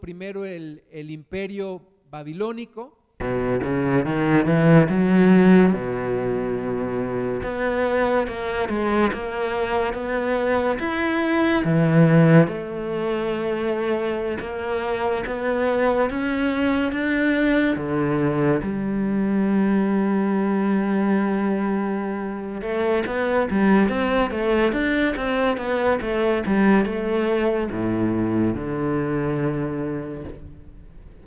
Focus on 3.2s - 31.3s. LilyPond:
\new Staff \with { instrumentName = "cello" } { \time 4/4 \tempo 4 = 71 b,8 cis8 dis8 e8 fis4 b,4~ | b,4 b4 ais8 gis8 ais4 | b4 e'4 e4 a4~ | a4~ a16 ais4 b4 cis'8.~ |
cis'16 d'4 d4 g4.~ g16~ | g2. a8 b8 | g8 c'8 a8 d'8 c'8 b8 a8 g8 | a4 a,4 d2 | }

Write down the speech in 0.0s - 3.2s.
primero el, el imperio babilónico,